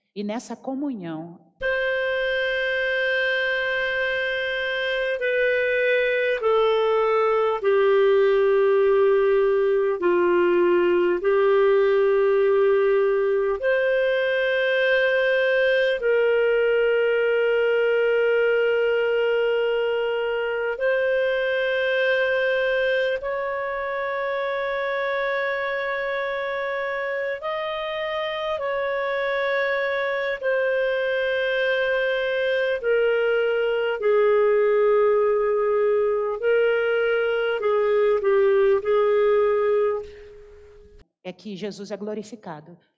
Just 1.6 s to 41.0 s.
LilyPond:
\new Staff \with { instrumentName = "clarinet" } { \time 4/4 \tempo 4 = 50 c''2. b'4 | a'4 g'2 f'4 | g'2 c''2 | ais'1 |
c''2 cis''2~ | cis''4. dis''4 cis''4. | c''2 ais'4 gis'4~ | gis'4 ais'4 gis'8 g'8 gis'4 | }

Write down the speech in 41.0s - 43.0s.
é que Jesus é glorificado,